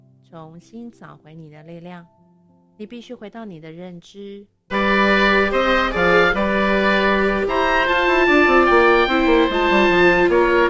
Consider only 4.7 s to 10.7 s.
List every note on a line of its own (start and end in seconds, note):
4.70 5.52 G3
4.70 5.90 G4
4.70 5.51 B4
4.70 5.52 D5
5.51 5.92 C4
5.51 5.91 C5
5.51 5.93 D#5
5.90 6.33 F3
5.90 6.31 G#4
5.90 6.31 D5
5.90 6.35 F5
6.33 7.46 G3
6.33 7.86 G4
6.33 7.46 B4
6.33 7.47 D5
7.47 7.88 E4
7.47 8.26 C5
7.47 7.87 A#5
7.86 9.08 F4
7.86 8.07 F4
7.86 8.66 A5
8.07 8.27 E4
8.26 8.46 D4
8.26 9.08 D5
8.46 8.67 C4
8.66 9.07 A#3
8.66 9.47 G5
9.07 9.26 C4
9.07 9.50 E4
9.07 10.30 C5
9.26 9.46 A#3
9.49 9.70 G#3
9.49 10.70 F4
9.49 10.30 A5
9.70 9.88 G3
9.88 10.28 F3
10.28 10.69 A#3
10.28 10.70 A#4
10.28 10.70 C#5